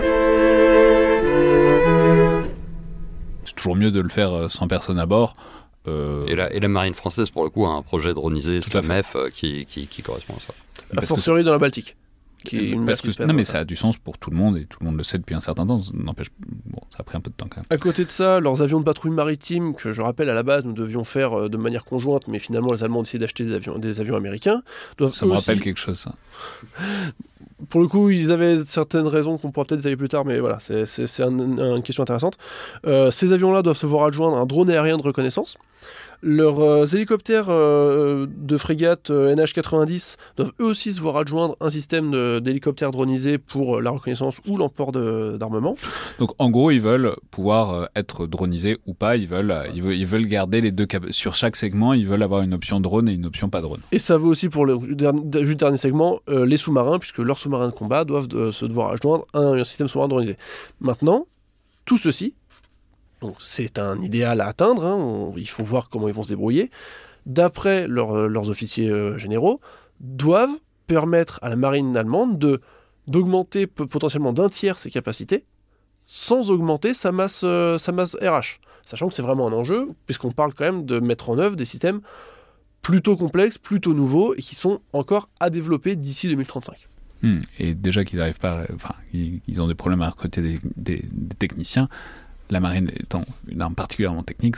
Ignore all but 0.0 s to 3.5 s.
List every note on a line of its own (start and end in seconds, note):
0.00 1.22 A3
0.00 1.21 E4
0.00 1.83 A4
0.00 1.20 C5
1.21 1.82 D3
1.21 1.80 F4
1.21 2.46 B4
1.82 2.43 E3
1.82 2.45 E4
1.82 2.43 G#4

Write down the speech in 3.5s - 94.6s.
toujours mieux de le faire euh, sans personne à bord. Euh... Et, la, et, la, marine française, pour le coup, a un projet dronisé, SLAMF, euh, qui, qui, qui, correspond à ça. A fortiori dans la Baltique non, mais ça a du sens pour tout le monde et tout le monde le sait depuis un certain temps. N'empêche, bon, ça a pris un peu de temps quand même. À côté de ça, leurs avions de patrouille maritime, que je rappelle à la base, nous devions faire euh, de manière conjointe, mais finalement les Allemands ont décidé d'acheter des avions, des avions américains. ça me rappelle quelque chose, ça. pour le coup, ils avaient certaines raisons qu'on pourra peut-être détailler plus tard, mais voilà, c'est une question intéressante. Euh, ces avions-là doivent se voir adjoindre un drone aérien de reconnaissance. Leurs euh, hélicoptères euh, de frégate euh, NH-90 doivent eux aussi se voir adjoindre un système d'hélicoptères dronisés pour la reconnaissance ou l'emport d'armement. Donc en gros, ils veulent pouvoir être dronisés ou pas. Ils veulent, ils veulent, garder les deux sur chaque segment. Ils veulent avoir une option drone et une option pas drone. Et ça vaut aussi pour le juste dernier segment, les sous-marins, puisque leurs sous-marins de combat doivent se devoir adjoindre un, un système sous-marin. Maintenant, tout ceci c'est un idéal à atteindre, hein. il faut voir comment ils vont se débrouiller. D'après leurs officiers euh, généraux, doivent permettre à la marine allemande de d'augmenter potentiellement d'un tiers ses capacités sans augmenter sa masse, euh, sa masse RH. Sachant que c'est vraiment un enjeu, puisqu'on parle quand même de mettre en œuvre des systèmes plutôt complexes, plutôt nouveaux, et qui sont encore à développer d'ici 2035. Hmm. Et déjà qu'ils n'arrivent pas, enfin, ils, ont des problèmes à recruter des techniciens la marine étant une arme particulièrement technique,